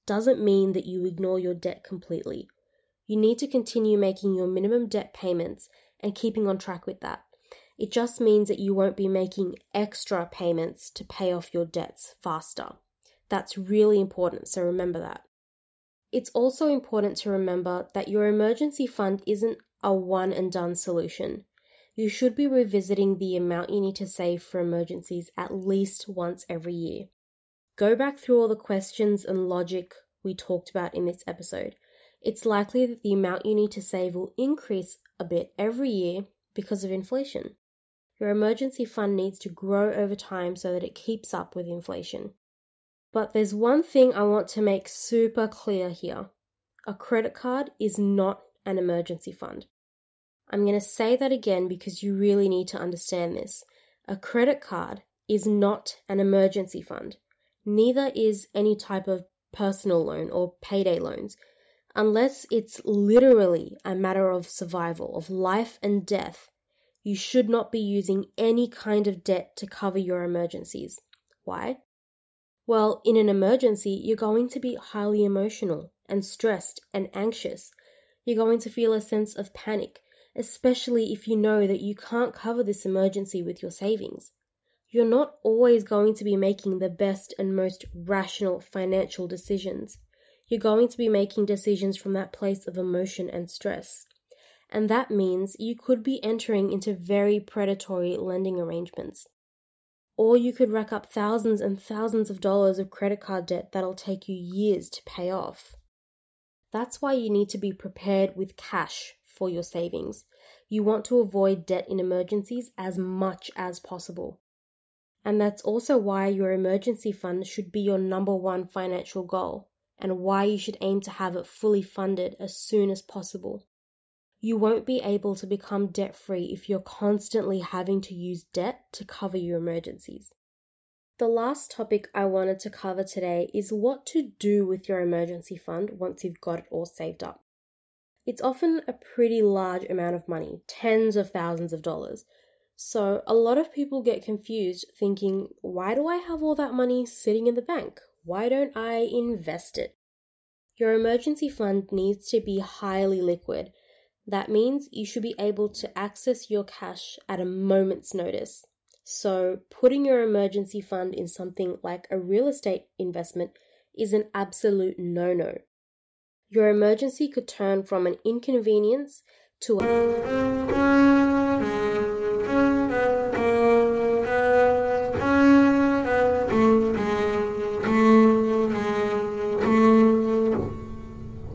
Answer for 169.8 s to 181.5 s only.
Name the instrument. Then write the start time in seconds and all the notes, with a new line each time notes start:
double bass
169.80 A#3
170.24 C4
170.71 C#4
171.60 G#3
172.46 C#4
172.89 B3
173.35 A#3
174.25 B3
175.19 C#4
176.05 B3
176.50 A3
176.96 G#3
177.86 A3
178.73 G#3
179.64 A3